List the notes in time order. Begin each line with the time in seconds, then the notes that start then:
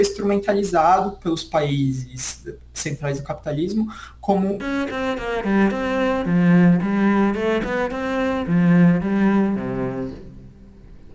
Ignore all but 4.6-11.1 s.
4.60 C#4
4.90 C4
5.18 A#3
5.44 G3
5.71 C4
6.25 F3
6.82 G3
7.34 A3
7.64 B3
7.91 C4
8.47 F3
9.00 G3
9.55 C3